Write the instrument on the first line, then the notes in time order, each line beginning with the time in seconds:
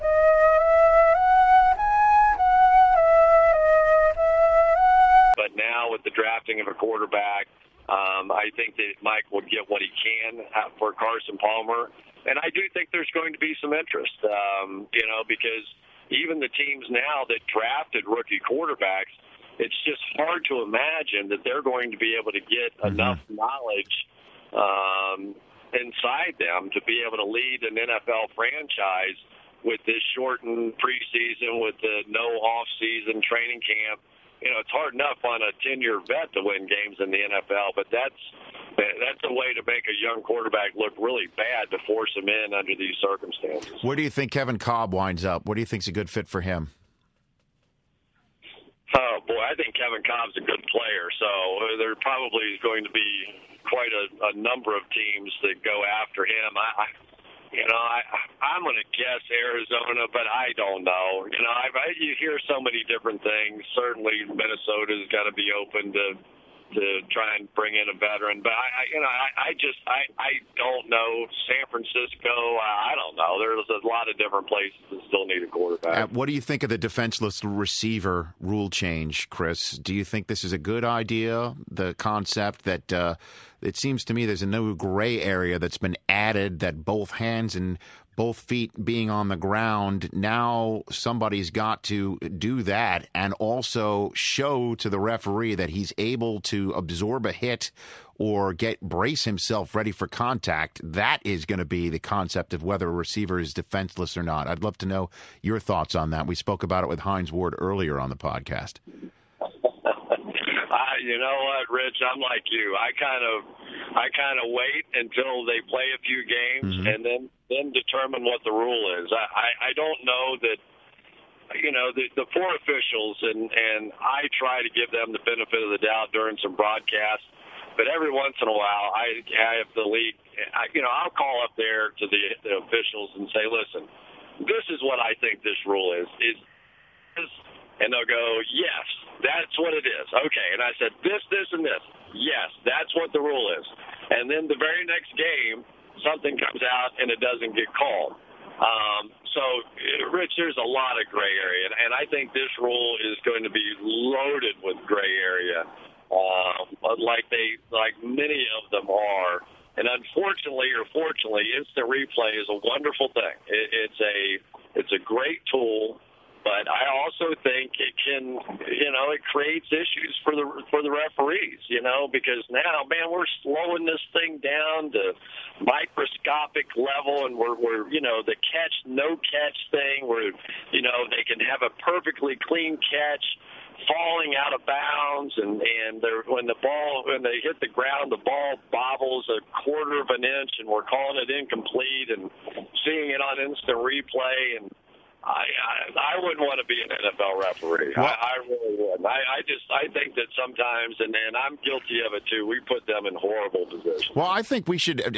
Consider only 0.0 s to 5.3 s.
flute
0.00 D#5
0.58 E5
1.14 F#5
1.76 G#5
2.36 F#5
2.95 E5
3.52 D#5
4.16 E5
4.75 F#5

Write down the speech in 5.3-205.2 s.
But now with the drafting of a quarterback, um, I think that Mike will get what he can for Carson Palmer, and I do think there's going to be some interest. Um, you know, because even the teams now that drafted rookie quarterbacks, it's just hard to imagine that they're going to be able to get enough knowledge um, inside them to be able to lead an NFL franchise with this shortened preseason, with the no off-season training camp. You know, it's hard enough on a 10-year vet to win games in the NFL, but that's that's a way to make a young quarterback look really bad to force him in under these circumstances. Where do you think Kevin Kolb winds up? What do you think's a good fit for him? Oh boy, I think Kevin Kolb's a good player, so uh, there probably is going to be quite a, a number of teams that go after him. I, I you know, I I'm going to guess Arizona, but I don't know. You know, I, I you hear so many different things. Certainly, Minnesota's got to be open to to try and bring in a veteran, but I, I you know, I, I just I I don't know. San Francisco, I, I don't know. There's a lot of different places that still need a quarterback. Uh, what do you think of the defenseless receiver rule change, Chris? Do you think this is a good idea? The concept that uh, it seems to me there's a new gray area that's been added that both hands and both feet being on the ground. Now somebody's got to do that and also show to the referee that he's able to absorb a hit or get brace himself ready for contact. That is going to be the concept of whether a receiver is defenseless or not. I'd love to know your thoughts on that. We spoke about it with Hines Ward earlier on the podcast. I, ah, you know what, Rich? I'm like you. I kind of, I kind of wait until they play a few games mm-hmm. and then then determine what the rule is. I, I, I don't know that. You know the the four officials and and I try to give them the benefit of the doubt during some broadcasts, but every once in a while I I have the league. I, you know I'll call up there to the, the officials and say, listen, this is what I think this rule is. Is and they'll go, yes, that's what it is. Okay. And I said, this, this, and this. Yes, that's what the rule is. And then the very next game, something comes out and it doesn't get called. Um, so, Rich, there's a lot of gray area, and I think this rule is going to be loaded with gray area, uh, like they, like many of them are. And unfortunately, or fortunately, instant replay is a wonderful thing. It, it's a, it's a great tool but I also think it can, you know, it creates issues for the for the referees, you know, because now, man, we're slowing this thing down to microscopic level, and we're we're you know the catch no catch thing, where you know they can have a perfectly clean catch falling out of bounds and and they're when the ball when they hit the ground the ball bobbles a quarter of an inch and we're calling it incomplete and seeing it on instant replay and I, I I wouldn't want to be an NFL referee. I, I really would. I, I just I think that sometimes, and and I'm guilty of it too. We put them in horrible positions. Well, I think we should.